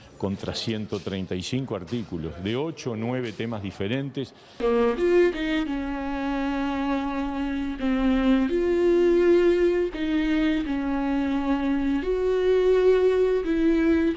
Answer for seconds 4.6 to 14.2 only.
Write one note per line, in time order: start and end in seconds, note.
4.60 4.95 A#3
4.97 5.33 F4
5.33 5.66 D#4
5.66 7.77 C#4
7.79 8.49 C4
8.49 9.90 F4
9.94 10.64 D#4
10.65 12.02 C#4
12.02 13.43 F#4
13.44 14.15 E4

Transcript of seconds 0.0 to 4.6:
contra 135 artículos, de 8 o 9 temas diferentes,